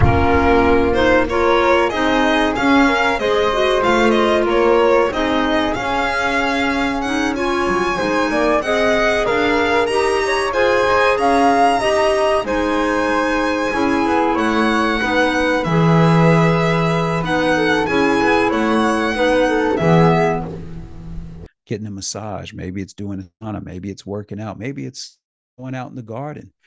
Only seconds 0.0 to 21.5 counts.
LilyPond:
<<
  \new Staff \with { instrumentName = "violin" } { \time 4/4 \tempo 4 = 94 ais'4. c''8 cis''4 dis''4 | f''4 dis''4 f''8 dis''8 cis''4 | dis''4 f''2 fis''8 gis''8~ | gis''4. fis''4 f''4 ais''8~ |
ais''8 gis''4 ais''2 gis''8~ | gis''2~ gis''8 fis''4.~ | fis''8 e''2~ e''8 fis''4 | gis''4 fis''2 e''4 | }
  \new Staff \with { instrumentName = "flute" } { \time 4/4 f'2 ais'4 gis'4~ | gis'8 ais'8 c''2 ais'4 | gis'2.~ gis'8 cis''8~ | cis''8 c''8 d''8 dis''4 ais'4. |
cis''8 c''4 f''4 dis''4 c''8~ | c''4. gis'4 cis''4 b'8~ | b'2.~ b'8 a'8 | gis'4 cis''4 b'8 a'8 gis'4 | }
  \new Staff \with { instrumentName = "clarinet" } { \time 4/4 cis'4. dis'8 f'4 dis'4 | cis'4 gis'8 fis'8 f'2 | dis'4 cis'2 dis'8 f'8~ | f'8 dis'4 gis'2 g'8~ |
g'8 gis'2 g'4 dis'8~ | dis'4. e'2 dis'8~ | dis'8 gis'2~ gis'8 dis'4 | e'2 dis'4 b4 | }
  \new Staff \with { instrumentName = "double bass" } { \time 4/4 ais2. c'4 | cis'4 gis4 a4 ais4 | c'4 cis'2. | fis8 gis8 ais8 c'4 d'4 dis'8~ |
dis'8 f'8 dis'8 cis'4 dis'4 gis8~ | gis4. cis'8 b8 a4 b8~ | b8 e2~ e8 b4 | cis'8 b8 a4 b4 e4 | }
>>